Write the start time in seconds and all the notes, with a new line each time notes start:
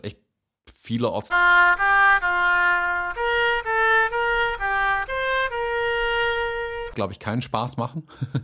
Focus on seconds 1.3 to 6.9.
1.30 F4
1.77 G4
2.20 F4
3.16 A#4
3.65 A4
4.10 A#4
4.59 G4
5.08 C5
5.50 A#4